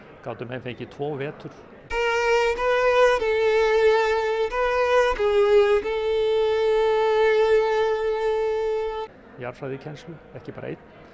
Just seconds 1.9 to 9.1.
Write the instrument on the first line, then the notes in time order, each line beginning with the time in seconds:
violin
1.90 A#4
2.57 B4
3.19 A4
4.50 B4
5.17 G#4
5.83 A4